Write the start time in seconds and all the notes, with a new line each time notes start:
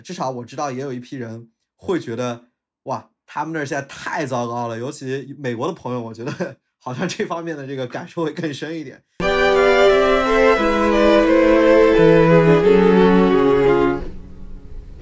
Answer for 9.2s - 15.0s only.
9.20 B3 G4 D5 G5
9.55 F5
9.88 C4 E5
10.25 A4 C5
10.56 G#3 E4 B4
10.91 D5
11.23 A3 C5
11.61 A4
11.94 E3 B4
12.29 G#4
12.45 D4
12.62 F#3 C#4 A4
12.96 F#4
13.31 C#3 G#4
13.66 F4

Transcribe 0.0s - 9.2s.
至少我知道也有一批人会觉得，哇，他们那儿现在太糟糕了。尤其美国的朋友，我觉得好像这方面的这个感受会更深一点。